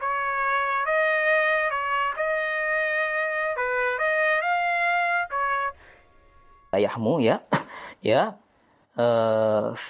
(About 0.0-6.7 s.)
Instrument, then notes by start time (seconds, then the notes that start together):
trumpet
0.00 C#5
0.85 D#5
1.70 C#5
2.16 D#5
3.56 B4
3.98 D#5
4.41 F5
5.30 C#5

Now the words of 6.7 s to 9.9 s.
ayahmu ya. Ya. Uh,